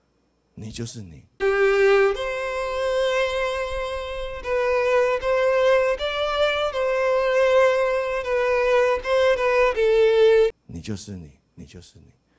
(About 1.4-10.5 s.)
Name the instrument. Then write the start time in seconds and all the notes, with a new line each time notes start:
violin
1.40 G4
2.14 C5
4.43 B4
5.21 C5
5.98 D5
6.72 C5
8.23 B4
9.03 C5
9.36 B4
9.74 A4